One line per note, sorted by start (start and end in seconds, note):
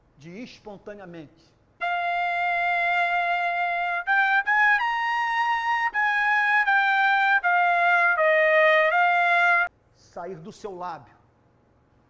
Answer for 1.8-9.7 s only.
1.80 4.05 F5
4.06 4.43 G5
4.45 4.79 G#5
4.79 5.91 A#5
5.92 6.65 G#5
6.65 7.40 G5
7.42 8.16 F5
8.16 8.91 D#5
8.91 9.66 F5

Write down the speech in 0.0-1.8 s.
de espontaneamente